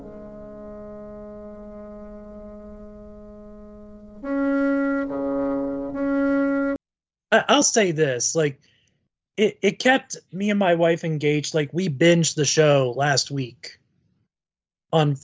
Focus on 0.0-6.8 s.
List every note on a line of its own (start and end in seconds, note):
0.00 4.21 G#3
4.21 5.06 C#4
5.08 5.92 C#3
5.92 6.76 C#4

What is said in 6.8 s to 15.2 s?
I- I'll say this: like, it it kept me and my wife engaged. Like, we binged the show last week on